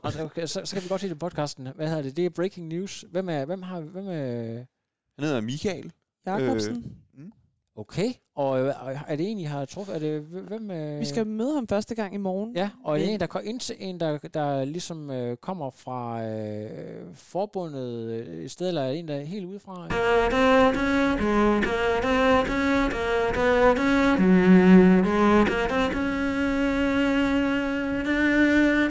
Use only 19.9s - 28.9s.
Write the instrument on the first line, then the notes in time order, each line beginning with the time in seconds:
cello
19.90 A#3
20.31 C4
20.74 C#4
21.19 G#3
21.64 A#3
22.03 C4
22.47 C#4
22.91 A#3
23.34 B3
23.76 C#4
24.18 F#3
25.04 G#3
25.48 A#3
25.69 C4
25.93 C#4
28.05 D4